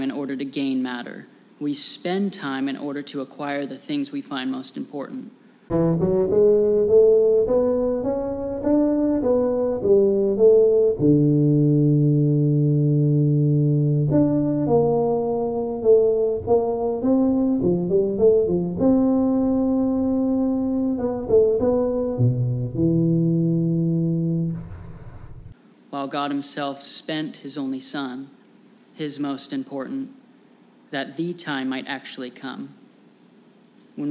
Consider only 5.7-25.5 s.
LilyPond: \new Staff \with { instrumentName = "tuba" } { \time 4/4 \tempo 4 = 102 e8 fis8 gis4 a4 b4 | cis'4 d'4 b4 g4 | a4 d2.~ | d2~ d16 d'4 ais8.~ |
ais4~ ais16 a4 ais4 c'8.~ | c'16 f8 g8 a8 f8 c'4.~ c'16~ | c'2 b8 a8 b4 | b,4 e2. | }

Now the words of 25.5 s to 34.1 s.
while God Himself spent His only Son, His most important, that the time might actually come. When